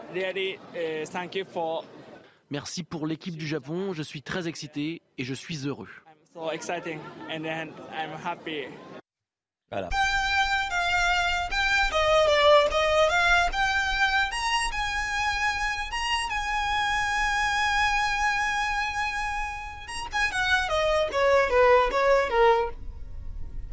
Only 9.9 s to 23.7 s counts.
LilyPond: \new Staff \with { instrumentName = "violin" } { \time 4/4 \tempo 4 = 150 g''2 f''2 | g''4 dis''4 d''4 dis''4 | f''4 g''2 ais''4 | gis''2. ais''4 |
gis''1~ | gis''1~ | gis''4 ais''8 gis''8 fis''4 dis''4 | cis''4 b'4 cis''4 ais'4 | }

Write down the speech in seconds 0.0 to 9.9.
Merci pour l'équipe du Japon, je suis très excité et je suis heureux. Voilà,